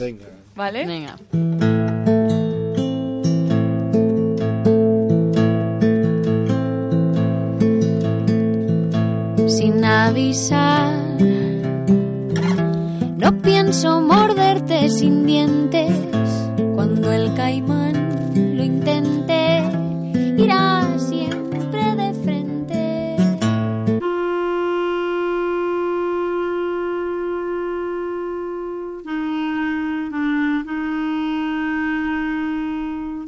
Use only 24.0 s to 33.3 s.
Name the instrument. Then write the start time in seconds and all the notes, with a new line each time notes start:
clarinet
24.00 F4
29.04 D#4
30.11 D4
30.64 D#4